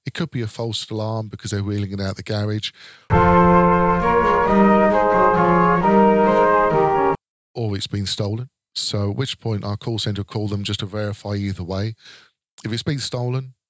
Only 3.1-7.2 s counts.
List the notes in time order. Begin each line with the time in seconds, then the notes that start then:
3.10 F3 F4 A4 C5
4.00 A#3 A#4 C#5
4.22 G#3
4.46 G3 D#4 D#5
4.89 G#3 G#4 C5
5.13 F#3
5.35 F3 F4 C#5
5.80 G3 D#4 A#4
6.26 G#3 C5
6.48 G#4
6.70 D#3 G4 A#4
6.94 C#4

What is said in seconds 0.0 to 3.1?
It could be a false alarm because they're wheeling it out the garage